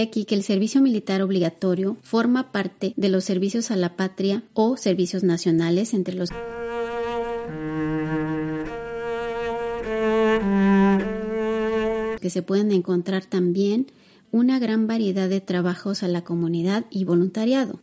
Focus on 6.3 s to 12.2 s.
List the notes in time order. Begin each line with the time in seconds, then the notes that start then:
6.31 A#3
7.48 D#3
8.66 A#3
9.84 A3
10.41 G3
11.02 A3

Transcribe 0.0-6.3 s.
aquí que el servicio militar obligatorio forma parte de los servicios a la patria o servicios nacionales, entre los